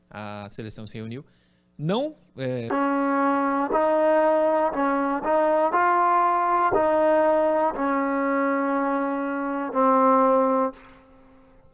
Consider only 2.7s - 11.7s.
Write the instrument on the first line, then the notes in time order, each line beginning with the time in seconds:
trombone
2.70 C#4
3.72 D#4
4.72 C#4
5.23 D#4
5.72 F4
6.74 D#4
7.75 C#4
9.72 C4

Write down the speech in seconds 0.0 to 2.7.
a seleção se reuniu, não é,